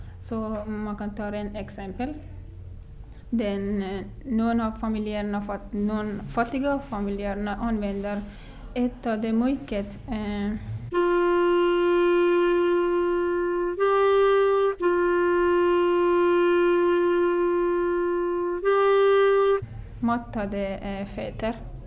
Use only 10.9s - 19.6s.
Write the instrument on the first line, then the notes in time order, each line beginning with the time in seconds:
clarinet
10.92 F4
13.77 G4
14.80 F4
18.62 G4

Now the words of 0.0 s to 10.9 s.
Så man kan ta en exempel. Den, eh, någon av familjerna, någon fattiga familjerna använder ätade mycket eh,